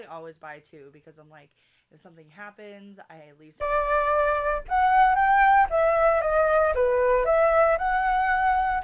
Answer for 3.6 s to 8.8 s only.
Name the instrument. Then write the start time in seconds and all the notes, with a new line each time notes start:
flute
3.60 D5
4.68 F#5
5.15 G5
5.70 E5
6.21 D#5
6.74 B4
7.25 E5
7.78 F#5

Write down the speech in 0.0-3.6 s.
always buy two because I'm like, if something happens, I at least